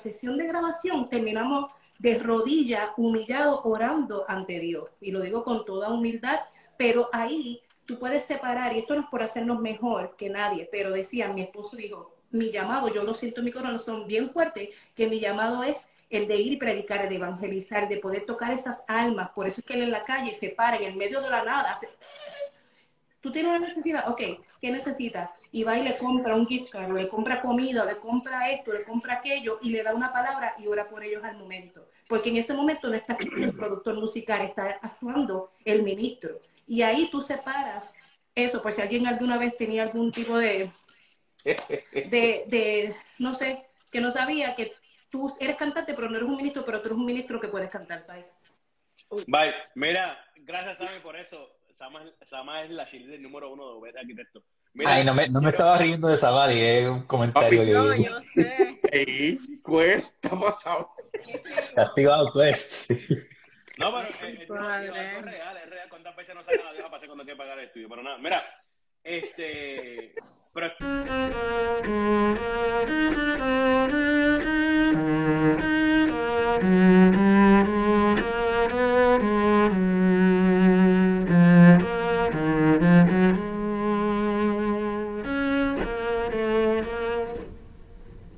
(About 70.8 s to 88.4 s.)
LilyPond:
\new Staff \with { instrumentName = "cello" } { \time 4/4 \tempo 4 = 116 cis'8 c'8 ais4 gis4 ais4 | dis'8 d'8 c'4 d'4 dis'4 | dis4~ dis16 dis'4 ais4 fis8.~ | fis16 g4 gis4 ais4 b8.~ |
b16 gis4 fis2~ fis8.~ | fis16 f4 ais4 dis4 f8 fis16~ | fis16 gis2.~ gis8. | cis'4 ais4 a4 ais4 | }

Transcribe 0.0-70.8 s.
sesión de grabación, terminamos de rodilla, humillado, orando ante Dios. Y lo digo con toda humildad, pero ahí tú puedes separar, y esto no es por hacernos mejor que nadie, pero decía, mi esposo dijo, mi llamado, yo lo siento en mi corazón bien fuerte, que mi llamado es el de ir y predicar, el de evangelizar, de poder tocar esas almas. Por eso es que él en la calle se para en el medio de la nada. hace, Tú tienes una necesidad, ok, ¿qué necesita? Y va y le compra un gift card, o le compra comida, o le compra esto, le compra aquello, y le da una palabra y ora por ellos al momento. Porque en ese momento no está el productor musical, está actuando el ministro. Y ahí tú separas eso, por si alguien alguna vez tenía algún tipo de, de, de, no sé, que no sabía que tú eres cantante, pero no eres un ministro, pero tú eres un ministro que puedes cantar. Bye. Bye. Mira, gracias, Sammy, por eso. Sama, Sama es la cheerleader número uno de Obed Arquitecto. Mira, Ay, no me, no me estaba riendo de Samadi, es un comentario Papi, No, que yo sé. Ey, cuesta pasado. castigado pues. No, pero es, es, Padre. es real, es real. ¿Cuántas veces nos sacan la vieja para hacer cuando que pagar el estudio? Pero nada, mira, este, pero